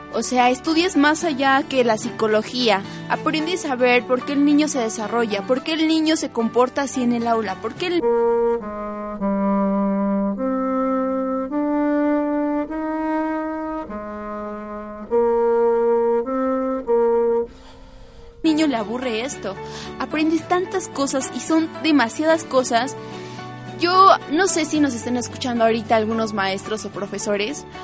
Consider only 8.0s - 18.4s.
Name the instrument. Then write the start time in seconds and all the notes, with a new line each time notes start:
bassoon
8.00 A#3
8.59 G#3
9.18 G3
10.36 C4
11.49 D4
12.68 D#4
13.88 G#3
15.10 A#3
16.24 C4
16.86 A#3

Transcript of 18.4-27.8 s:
niño le aburre esto, aprendes tantas cosas y son demasiadas cosas Yo no sé si nos estén escuchando ahorita algunos maestros o profesores,